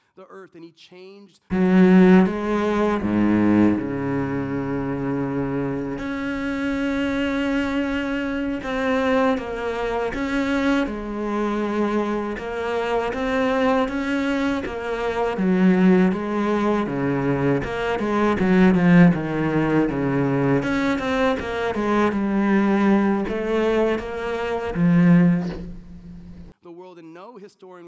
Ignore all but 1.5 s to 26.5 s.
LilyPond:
\new Staff \with { instrumentName = "cello" } { \time 4/4 \tempo 4 = 80 fis4 gis4 gis,4 cis4~ | cis2 cis'2~ | cis'4. c'4 ais4 cis'8~ | cis'8 gis2 ais4 c'8~ |
c'8 cis'4 ais4 fis4 gis8~ | gis8 cis4 ais8 gis8 fis8 f8 dis8~ | dis8 cis4 cis'8 c'8 ais8 gis8 g8~ | g4 a4 ais4 f4 | }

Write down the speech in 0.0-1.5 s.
the earth and he changed